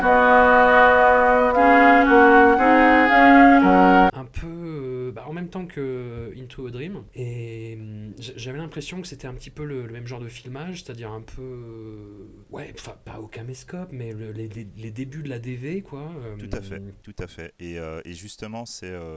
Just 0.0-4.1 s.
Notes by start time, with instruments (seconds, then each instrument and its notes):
0.00 clarinet B3, bassoon B3, oboe F#4, flute D#5
1.53 clarinet C#4, oboe G#4, flute F5
2.05 bassoon A#3, oboe F#4, flute F#5
2.57 bassoon C4, clarinet D#4, oboe G#4
3.07 clarinet C#4, bassoon C#4, flute F5
3.61 bassoon F#3, oboe A#4, flute F#5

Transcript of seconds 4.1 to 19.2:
Un peu bah, en même temps que Into a Dream. Et j'avais l'impression que c'était un petit peu le, même genre de filmage, c'est-à-dire un peu. ouais, enfin, pas au caméscope, mais les, les, débuts de la DV, quoi. Tout à fait, tout à fait. Et, et justement, c'est